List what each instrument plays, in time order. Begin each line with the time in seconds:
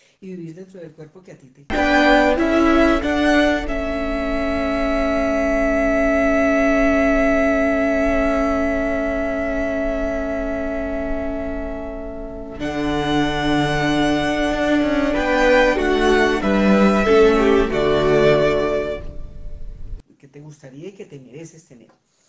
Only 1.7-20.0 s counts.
1.70 cello B3, viola D4, violin G5
1.77 violin B4
2.36 cello C#4, viola E4, violin A4 E5
3.02 viola D4, cello D4, violin F#5
3.65 cello A3, viola C#4, violin E5
12.58 cello D3, viola D4, violin F#5
14.51 cello D4
14.82 cello C#4
15.13 cello B3, violin B4 G5
15.75 cello A3, violin F#4 F#5
16.42 cello G3, violin B4 E5
17.04 cello A3, viola C#4, violin A4
17.38 violin G4
17.68 cello D3, viola A3, violin F#4 D5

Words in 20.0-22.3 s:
que te gustaría y que te mereces tener.